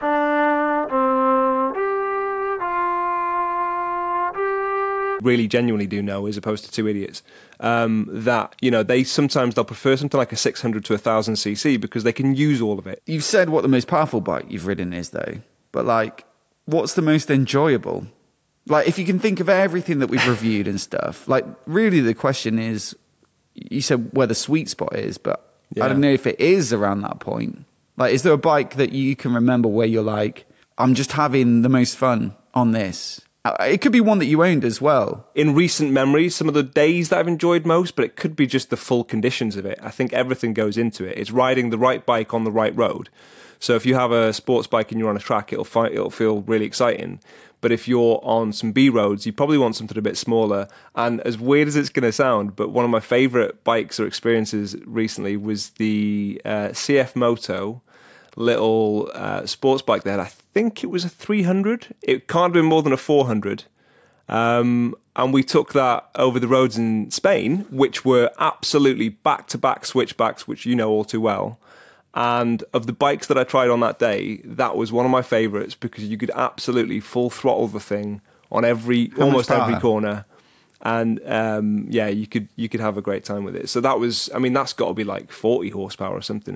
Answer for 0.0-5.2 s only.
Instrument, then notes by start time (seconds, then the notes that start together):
trombone
0.01 D4
0.89 C4
1.74 G4
2.59 F4
4.34 G4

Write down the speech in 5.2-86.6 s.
really genuinely do know as opposed to two idiots um, that you know they sometimes they'll prefer something like a 600 to a 1000 cc because they can use all of it. You've said what the most powerful bike you've ridden is though but like what's the most enjoyable? Like if you can think of everything that we've reviewed and stuff like really the question is you said where the sweet spot is but yeah. i don't know if it is around that point. Like is there a bike that you can remember where you're like i'm just having the most fun on this it could be one that you owned as well. In recent memory, some of the days that I've enjoyed most, but it could be just the full conditions of it. I think everything goes into it. It's riding the right bike on the right road. So if you have a sports bike and you're on a track, it'll it'll feel really exciting. But if you're on some B roads, you probably want something a bit smaller. And as weird as it's going to sound, but one of my favorite bikes or experiences recently was the uh, CF Moto little uh, sports bike there. I think it was a 300. It can't have been more than a 400. Um, and we took that over the roads in Spain, which were absolutely back to back switchbacks, which you know all too well. And of the bikes that I tried on that day, that was one of my favourites because you could absolutely full throttle the thing on every How almost every corner. And um, yeah, you could you could have a great time with it. So that was, I mean, that's got to be like forty horsepower or something.